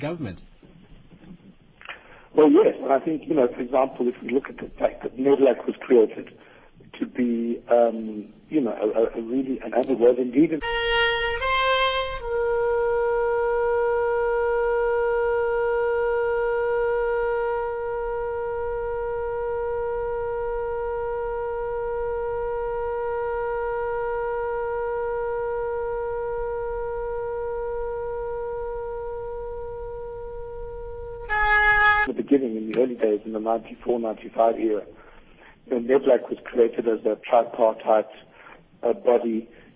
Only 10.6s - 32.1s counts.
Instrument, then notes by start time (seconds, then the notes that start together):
oboe
10.61 A#4
11.40 C5
12.20 A#4
31.28 G#4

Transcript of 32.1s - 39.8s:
the beginning, in the early days, in the 94, 95 era, you know, NEDLAC was created as a tripartite uh, body